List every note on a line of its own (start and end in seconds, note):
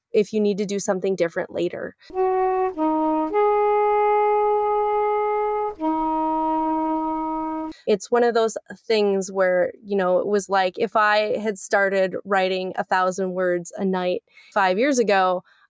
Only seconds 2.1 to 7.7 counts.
2.10 2.71 F#4
2.73 3.30 D#4
3.30 5.72 G#4
5.76 7.72 D#4